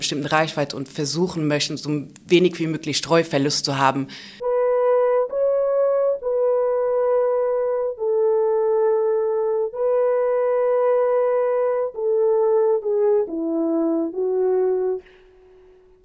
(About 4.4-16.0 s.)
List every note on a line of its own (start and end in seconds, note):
4.40 5.28 B4
5.29 6.18 C#5
6.21 7.97 B4
7.97 9.73 A4
9.73 11.93 B4
11.94 12.81 A4
12.81 13.26 G#4
13.27 14.13 E4
14.13 15.01 F#4